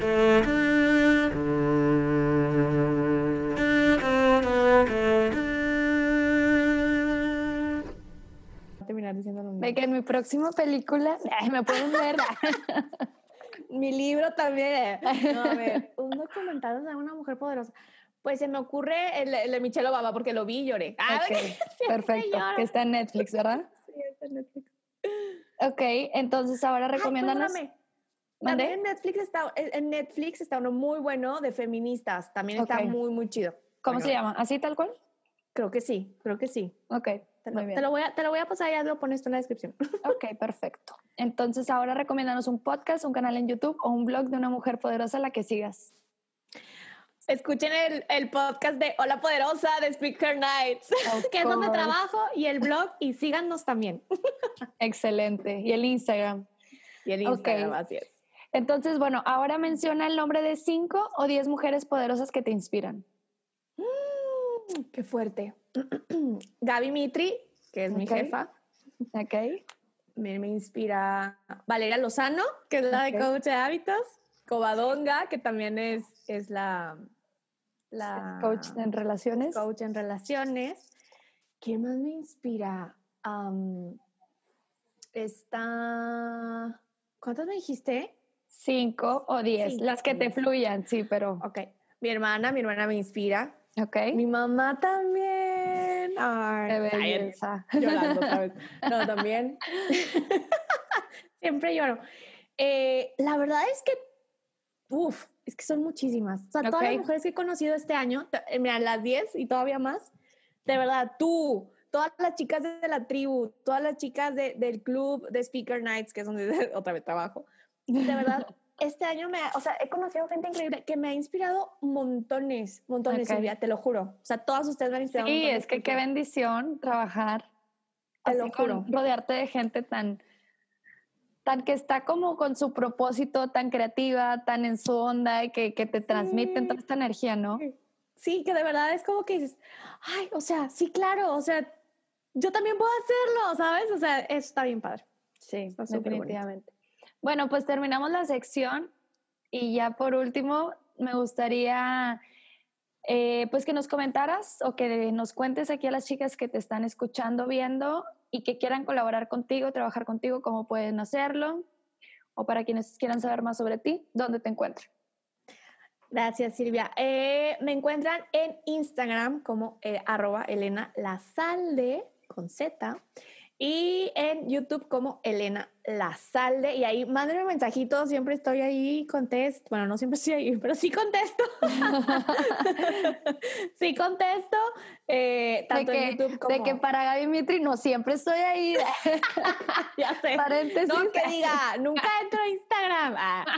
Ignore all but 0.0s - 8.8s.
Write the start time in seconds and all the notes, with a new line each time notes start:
0.00 A3
0.44 D4
1.33 D3
3.56 D4
4.01 C4
4.43 B3
4.89 A3
5.33 D4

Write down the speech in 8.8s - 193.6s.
a terminar diciendo lo mismo. De que en mi próxima película, me pueden ver. mi libro también. No, a ver, un documental de una mujer poderosa. Pues se me ocurre el, de Michelle Obama porque lo vi y lloré. Ah, perfecto. Que está en Netflix, ¿verdad? Sí, está en Netflix. Ok, entonces ahora recomiéndanos. También en Netflix está en Netflix está uno muy bueno de feministas. También está muy muy chido. ¿Cómo se llama? ¿Así tal cual? Creo que sí, creo que sí. Ok, te lo, Te lo, voy a, te lo voy a pasar ya lo pones tú en la descripción. Ok, perfecto. Entonces ahora recomiéndanos un podcast, un canal en YouTube o un blog de una mujer poderosa a la que sigas. Escuchen el, el, podcast de Hola Poderosa de Speaker Nights, que es donde trabajo, y el blog, y síganos también. Excelente. Y el Instagram. Y el Instagram, así es. Entonces, bueno, ahora menciona el nombre de cinco o diez mujeres poderosas que te inspiran. Mm, qué fuerte. Gaby Mitri, que es mi jefa. Ok. Me, me, inspira Valeria Lozano, que es la de coach de hábitos. Covadonga, que también es, es la, la coach en relaciones. Coach en relaciones. ¿Quién más me inspira? está. ¿Cuántas me dijiste? Cinco o diez, las que te fluyan, sí, pero. Ok. Mi hermana, mi hermana me inspira. Ok. Mi mamá también. Ay, belleza. Llorando otra vez. No, también. Siempre lloro. Eh, la verdad es que, uff, es que son muchísimas. O sea, todas las mujeres que he conocido este año, eh, mira, las 10 y todavía más, de verdad, tú, todas las chicas de la tribu, todas las chicas del club de Speaker Nights, que es donde otra vez trabajo, de verdad, este año me, o sea, he conocido gente increíble que me ha inspirado montones, montones, Silvia, te lo juro. O sea, todas ustedes me han inspirado. Sí, es que qué bendición trabajar. Te lo juro. rodearte de gente tan, tan que está como con su propósito, tan creativa, tan en su onda y que, que te transmiten toda esta energía, ¿no? Sí, que de verdad es como que dices, ay, o sea, sí, claro, o sea, yo también puedo hacerlo, ¿sabes? O sea, eso está bien padre. Sí, definitivamente. Bueno, pues terminamos la sección y ya por último me gustaría eh, pues que nos comentaras o que nos cuentes aquí a las chicas que te están escuchando, viendo y que quieran colaborar contigo, trabajar contigo, cómo pueden hacerlo o para quienes quieran saber más sobre ti, ¿dónde te encuentran? Gracias, Silvia. Eh, me encuentran en Instagram como eh, arroba Elena con Z y en YouTube como Elena Lazalde. Y ahí mándenme mensajitos, siempre estoy ahí, contesto. Bueno, no siempre estoy ahí, pero sí contesto. sí contesto. Eh, tanto de que, en YouTube como... De que para Gaby Mitri no siempre estoy ahí. ya sé. Paréntesis. No, que diga, nunca entro a Instagram. Ah,